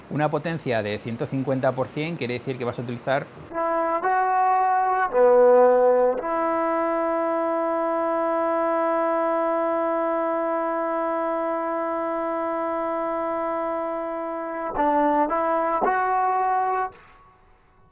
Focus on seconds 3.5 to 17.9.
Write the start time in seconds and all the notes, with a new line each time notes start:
3.50 E4
4.03 F#4
5.10 B3
6.17 E4
14.76 D4
15.29 E4
15.84 F#4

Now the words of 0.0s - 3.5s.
Una potencia de 150% quiere decir que vas a utilizar